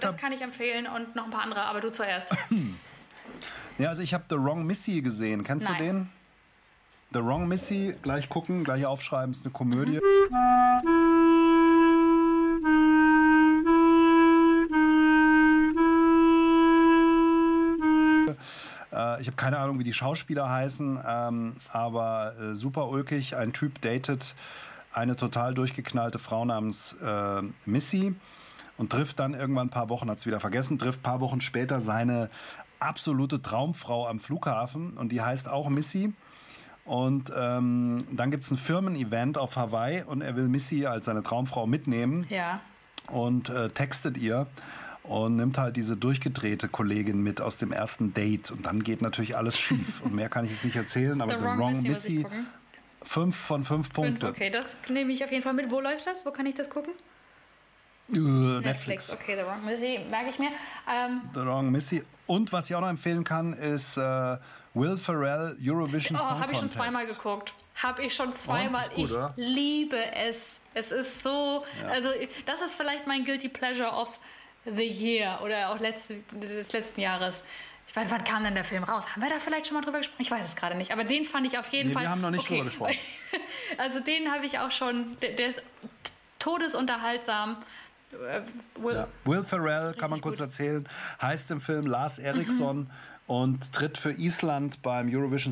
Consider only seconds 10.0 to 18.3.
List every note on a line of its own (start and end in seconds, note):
10.00 10.26 G4
10.29 10.81 B3
10.83 12.61 E4
12.61 13.62 D#4
13.62 14.66 E4
14.69 15.72 D#4
15.73 17.78 E4
17.78 18.28 D#4